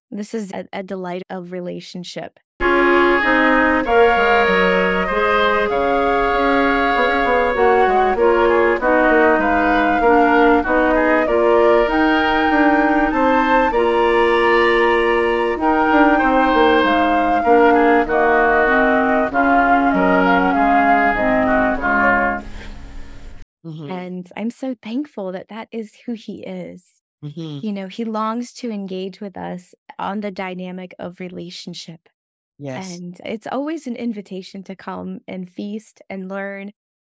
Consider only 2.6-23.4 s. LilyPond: <<
  \new Staff \with { instrumentName = "flute" } { \time 4/4 \tempo 4 = 97 cis''4 dis''4 f''4 dis''4~ | dis''4 f''2. | fis''4 cis''4 dis''4 f''4~ | f''4 dis''4 d''4 g''4~ |
g''4 a''4 ais''2~ | ais''4 g''2 f''4~ | f''4 dis''2 f''4 | dis''8 f''16 fis''16 f''4 dis''4 cis''4 | }
  \new Staff \with { instrumentName = "oboe" } { \time 4/4 gis'2 cis''2 | c''4 cis''2.~ | cis''4 ais'8 gis'8 fis'4 b'4 | ais'4 fis'8 gis'8 ais'2~ |
ais'4 c''4 d''2~ | d''4 ais'4 c''2 | ais'8 gis'8 fis'2 f'4 | ais'4 gis'4. fis'8 f'4 | }
  \new Staff \with { instrumentName = "clarinet" } { \time 4/4 f'4 dis'4 ais'2 | gis'1 | fis'4 f'4 dis'2 | d'4 dis'4 f'4 dis'4~ |
dis'2 f'2~ | f'4 dis'2. | d'4 ais4 c'4 cis'4~ | cis'2 c'4 gis4 | }
  \new Staff \with { instrumentName = "bassoon" } { \time 4/4 cis'4 c'4 ais8 gis8 fis4 | gis4 cis4 cis'4 b16 cis'16 b8 | ais8 gis8 ais4 b8 ais8 gis4 | ais4 b4 ais4 dis'4 |
d'4 c'4 ais2~ | ais4 dis'8 d'8 c'8 ais8 gis4 | ais4 dis2 cis4 | fis4 gis4 gis,4 cis4 | }
>>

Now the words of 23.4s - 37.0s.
Mhm. And I'm so thankful that that is who he is. Mhm. You know, he longs to engage with us on the dynamic of relationship. Yes. And it's always an invitation to come and feast and learn.